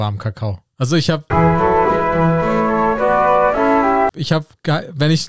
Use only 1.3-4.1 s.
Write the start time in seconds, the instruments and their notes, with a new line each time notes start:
1.30 double bass E3, trombone E4, flute G#4 B4
1.56 double bass F#3, flute A4
1.85 double bass G#3, flute B4
2.13 double bass E3
2.41 double bass A3, flute C#5
2.68 flute A4
2.96 double bass B3, trombone F#4, flute B4 D5
3.51 double bass C#4, trombone E4, flute A4 E5
3.82 flute G4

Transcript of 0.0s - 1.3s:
warmen Kakao. Also ich habe,